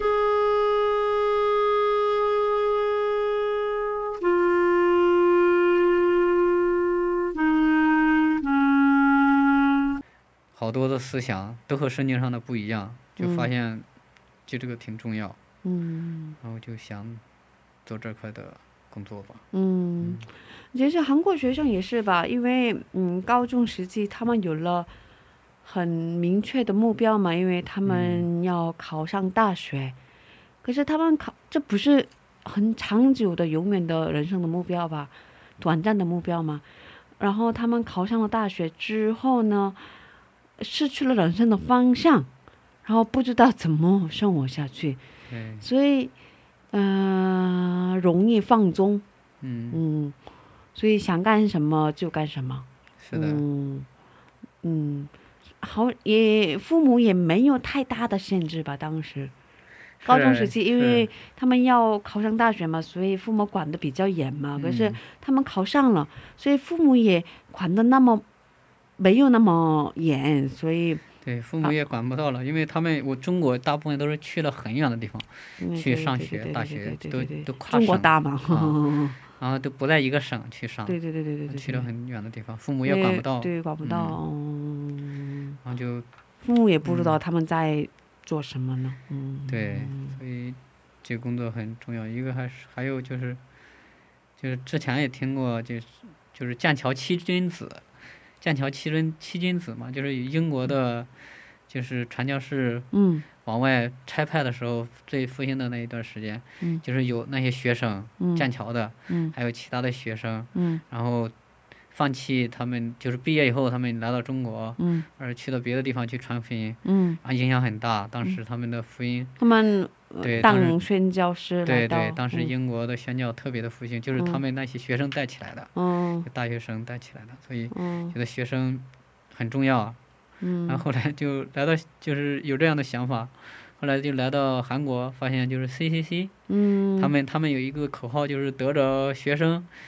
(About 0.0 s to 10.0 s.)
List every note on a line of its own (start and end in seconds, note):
0.00 4.19 G#4
4.21 7.34 F4
7.34 8.39 D#4
8.41 9.99 C#4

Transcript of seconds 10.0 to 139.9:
好多的思想都和圣经上的不一样，就发现就这个挺重要。嗯，然后就想做这块的工作吧。嗯，其实韩国学生也是吧，因为嗯，高中时期他们有了很明确的目标嘛，因为他们要考上大学。可是他们考这不是很长久的、永远的人生的目标吧？短暂的目标嘛。然后他们考上了大学之后呢，失去了人生的方向，然后不知道怎么生活下去。所以，嗯，容易放纵，嗯嗯，所以想干什么就干什么，是的，嗯，好也父母也没有太大的限制吧？当时高中时期，因为他们要考上大学嘛，所以父母管的比较严嘛。可是他们考上了，所以父母也管的那么没有那么严，所以。对，父母也管不到了，因为他们我中国大部分都是去了很远的地方去上学，大学都都跨省，中国大嘛，然后都不在一个省去上， 对对对对对，去了很远的地方，父母也管不到，对，管不到，然后就父母也不知道他们在做什么呢，嗯，对，所以这工作很重要。一个还是还有就是，就是之前也听过，就是就是剑桥七君子。剑桥七君七君子嘛，就是英国的，就是传教士，嗯，往外差派的时候最复兴的那一段时间，嗯，就是有那些学生，嗯，剑桥的，嗯，还有其他的学生，嗯，然后放弃他们，就是毕业以后他们来到中国，嗯，而去到别的地方去传福音，嗯，啊，影响很大，当时他们的福音，他们。对，当宣教师对对，当时英国的宣教特别的复兴，就是他们那些学生带起来的，嗯，大学生带起来的，所以觉得学生很重要。嗯，然后后来就来到，就是有这样的想法，后来就来到韩国，发现就是 CCC，嗯，他们他们有一个口号，就是得着学生